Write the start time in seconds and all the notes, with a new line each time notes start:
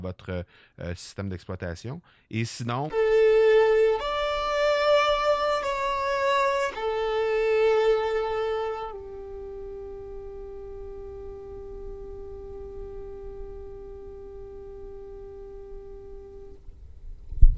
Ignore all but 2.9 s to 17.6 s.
2.90 A4
3.99 D5
5.63 C#5
6.74 A4
8.91 G4